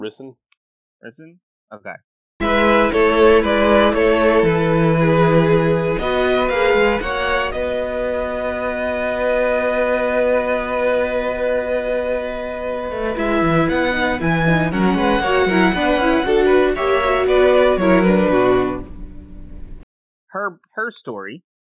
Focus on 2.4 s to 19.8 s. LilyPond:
<<
  \new Staff \with { instrumentName = "violin" } { \time 4/4 \tempo 4 = 117 e''4 cis''4 d''4 cis''4 | b'2. dis''4 | f''4 fis''4 dis''2~ | dis''1~ |
dis''1~ | dis''4 e''4 fis''4 gis''4 | fis''1 | e''4 d''4 cis''8 b'4. | }
  \new Staff \with { instrumentName = "violin" } { \time 4/4 b'4 a'4 b'4 a'4~ | a'4 gis'2 b'4~ | b'4 cis''4 b'2~ | b'1~ |
b'1~ | b'1 | ais'8 b'8 cis''8 ais'8 b'4 a'8 b'8 | cis''4 b'4 ais'4 fis'4 | }
  \new Staff \with { instrumentName = "viola" } { \time 4/4 e'1~ | e'2. fis'4 | gis'4 fis'2.~ | fis'1~ |
fis'1~ | fis'4 e'4. dis'8 e'8 dis'8 | cis'4 fis'8 e'8 d'8 e'8 fis'4 | g'8 fis'4. e'8 d'4. | }
  \new Staff \with { instrumentName = "cello" } { \time 4/4 gis4 a4 gis4 a4 | e2. b4 | ais8 gis8 ais4 b2~ | b1~ |
b1~ | b8 a8 gis8 e8 b4 e4 | fis8 gis8 ais8 fis8 b8 cis'8 d'4 | ais4 b4 fis4 b,4 | }
>>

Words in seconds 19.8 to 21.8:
Her her story,